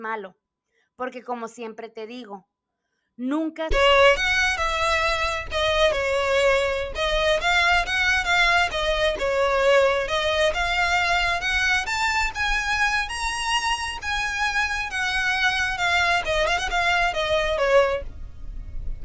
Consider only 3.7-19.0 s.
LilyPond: \new Staff \with { instrumentName = "violin" } { \time 4/4 \tempo 4 = 134 cis''4 fis''4 e''2 | dis''4 cis''2~ cis''16 dis''8.~ | dis''16 f''4 fis''4 f''4 dis''8.~ | dis''16 cis''2 dis''4 f''8.~ |
f''4~ f''16 fis''4 a''4 gis''8.~ | gis''4 ais''2 gis''4~ | gis''4 fis''2 f''4 | dis''8 f''16 fis''16 f''4 dis''4 cis''4 | }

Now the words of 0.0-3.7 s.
malo, porque como siempre te digo, nunca